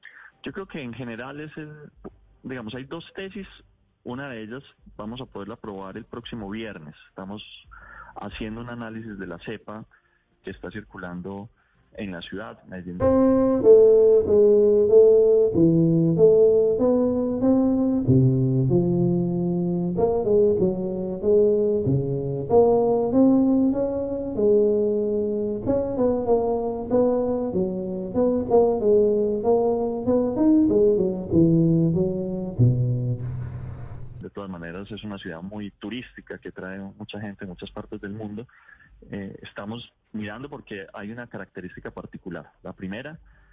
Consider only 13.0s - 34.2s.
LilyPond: \new Staff \with { instrumentName = "tuba" } { \time 4/4 \tempo 4 = 95 c'4 a4 gis4 a4 | e4 a4 b4 c'4 | c4 f2 ais8 gis8 | fis4 gis4 cis4 ais4 |
c'4 cis'4 gis2 | cis'8 b8 ais4 b4 fis4 | b8 ais8 gis4 ais4 b8 dis'8 | gis8 fis8 e4 fis4 b,4 | }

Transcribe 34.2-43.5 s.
de todas maneras es una ciudad muy turística que trae mucha gente de muchas partes del mundo. Eh, estamos mirando porque hay una característica particular. La primera